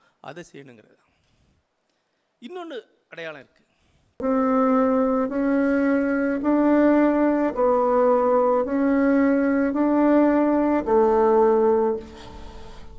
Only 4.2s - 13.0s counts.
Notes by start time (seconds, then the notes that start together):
4.20 C4
5.29 C#4
6.42 D4
7.54 B3
8.64 C#4
9.73 D4
10.85 A3